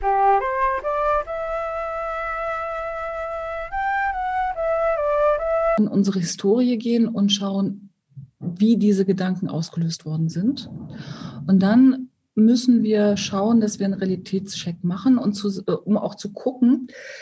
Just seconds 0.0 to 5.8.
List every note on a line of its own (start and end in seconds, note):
0.02 0.39 G4
0.39 0.81 C5
0.82 1.24 D5
1.26 3.71 E5
3.71 4.12 G5
4.12 4.53 F#5
4.55 4.96 E5
4.96 5.38 D5
5.38 5.78 E5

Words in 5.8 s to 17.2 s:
in unsere Historie gehen und schauen, wie diese Gedanken ausgelöst worden sind. Und dann müssen wir schauen, dass wir einen Realitätscheck machen und zu, äh, um auch zu gucken,